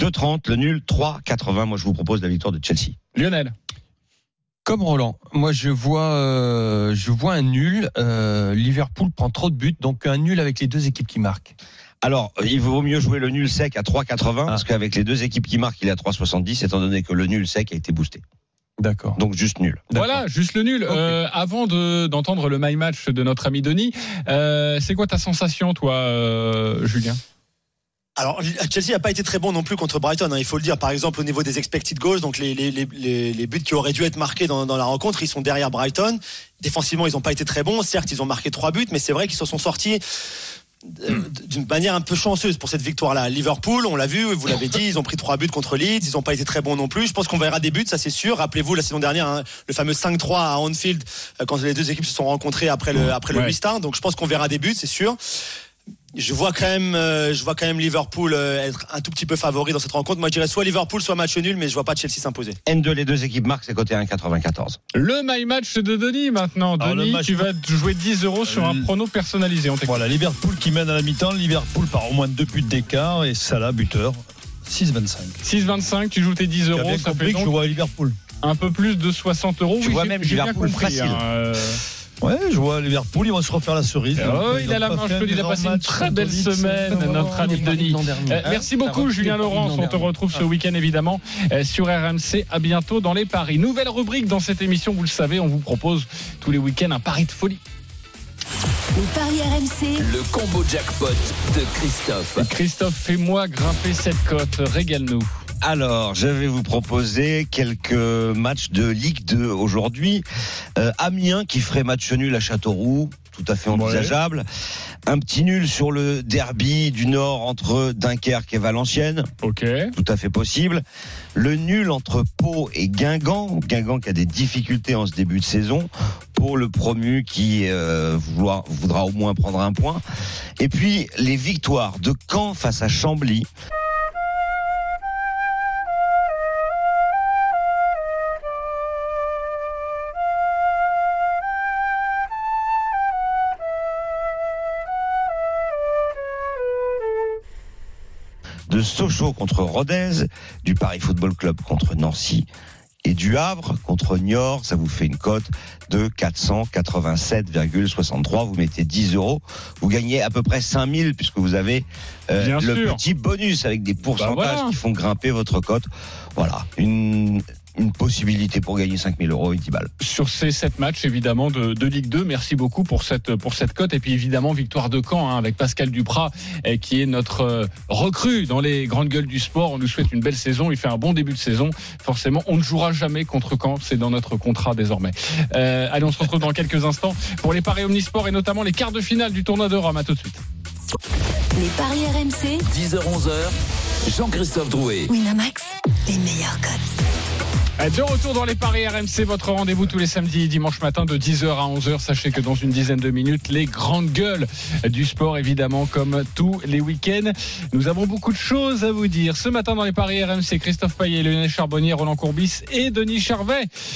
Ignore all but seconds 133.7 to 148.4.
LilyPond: \new Staff \with { instrumentName = "flute" } { \time 4/4 \tempo 4 = 140 dis''4 f''2 g''4~ | g''4 f''4 dis''4 f''4 | g''4 f''4 dis''4 d''4~ | d''2. f''4~ |
f''2 g''2 | a''4. g''8 fis''4 e''4~ | e''2 fis''4 e''4 | d''4 cis''4 b'4 a'4 | }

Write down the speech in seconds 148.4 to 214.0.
de Sochaux contre Rodez, du Paris Football Club contre Nancy et du Havre contre Niort. Ça vous fait une cote de 487,63. Vous mettez 10 euros. Vous gagnez à peu près 5000 puisque vous avez euh, le sûr. petit bonus avec des pourcentages Bah voilà. qui font grimper votre cote. Voilà. Une, une possibilité pour gagner 5000 euros et 10 balles. sur ces sept matchs évidemment de, de Ligue 2. Merci beaucoup pour cette pour cette cote et puis évidemment victoire de Caen hein, avec Pascal Duprat eh, qui est notre euh, recrue dans les grandes gueules du sport. On nous souhaite une belle saison. Il fait un bon début de saison. Forcément, on ne jouera jamais contre Caen. C'est dans notre contrat désormais. Euh, allez, on se retrouve dans quelques instants pour les paris omnisport et notamment les quarts de finale du tournoi de Rome. À tout de suite. Les paris RMC, 10h-11h, Jean-Christophe Drouet. Winamax, les meilleurs cotes. Euh, De retour dans les paris RMC, votre rendez-vous tous les samedis et dimanches matin de 10h à 11h. Sachez que dans une dizaine de minutes, les grandes gueules du sport, évidemment, comme tous les week-ends. Nous avons beaucoup de choses à vous dire. Ce matin dans les paris RMC, Christophe Payet, Lionel Charbonnier, Roland Courbis et Denis Charvet.